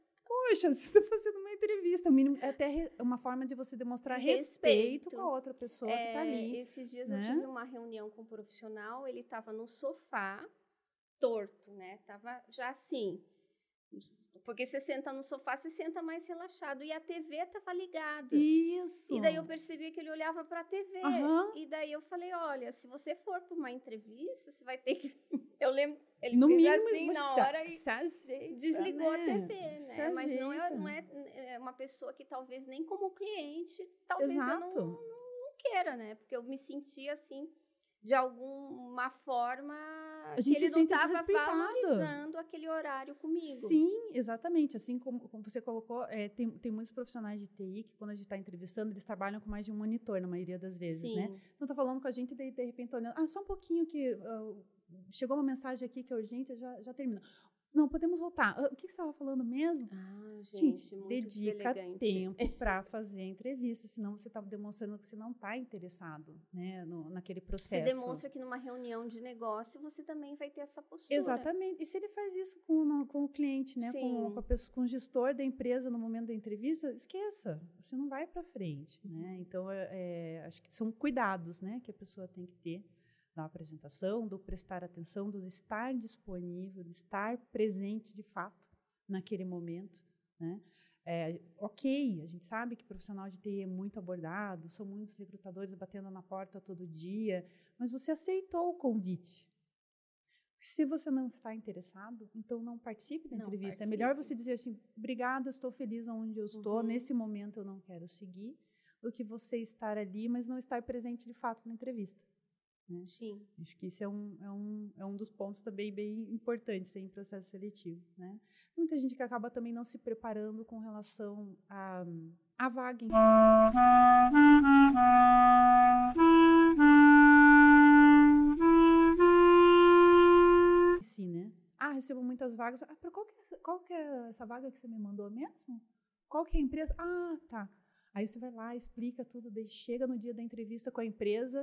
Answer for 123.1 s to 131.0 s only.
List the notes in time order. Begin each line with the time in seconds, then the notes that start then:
123.10 A3
123.72 B3
124.30 D4
124.60 C#4
124.92 B3
126.15 E4
126.75 D4
128.57 E4
129.16 F4